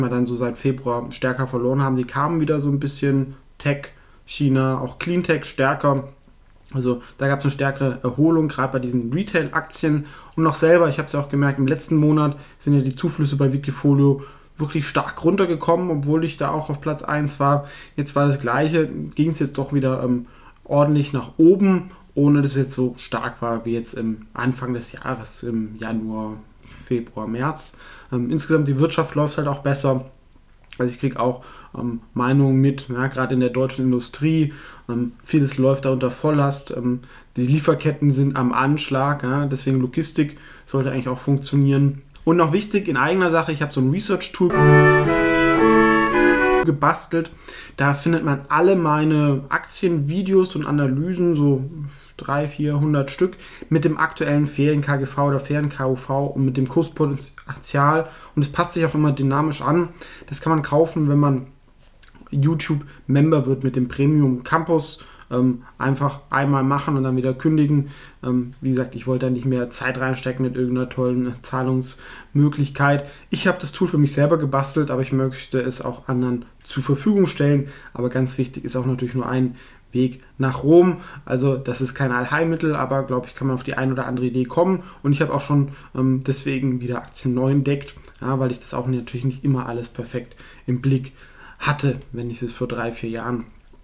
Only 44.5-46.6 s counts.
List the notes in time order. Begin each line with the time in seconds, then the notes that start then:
44.50 D3 F#4 A4 D5
45.03 G#3 E4 B4 E5
45.57 A3 A4 C#5
46.10 D4 F4 G#4 B4
46.38 F#4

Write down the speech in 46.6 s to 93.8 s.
gebastelt. Da findet man alle meine Aktienvideos und Analysen, so 300, 400 Stück, mit dem aktuellen Ferien-KGV oder Ferien-KUV und mit dem Kurspotenzial. Und es passt sich auch immer dynamisch an. Das kann man kaufen, wenn man YouTube-Member wird mit dem Premium Campus. Ähm, einfach einmal machen und dann wieder kündigen. Ähm, wie gesagt, ich wollte da nicht mehr Zeit reinstecken mit irgendeiner tollen Zahlungsmöglichkeit. Ich habe das Tool für mich selber gebastelt, aber ich möchte es auch anderen zur Verfügung stellen. Aber ganz wichtig ist auch natürlich nur ein Weg nach Rom. Also das ist kein Allheilmittel, aber glaube ich, kann man auf die ein oder andere Idee kommen. Und ich habe auch schon ähm, deswegen wieder Aktien neu entdeckt, ja, weil ich das auch natürlich nicht immer alles perfekt im Blick habe hatte, wenn ich es vor drei, vier Jahren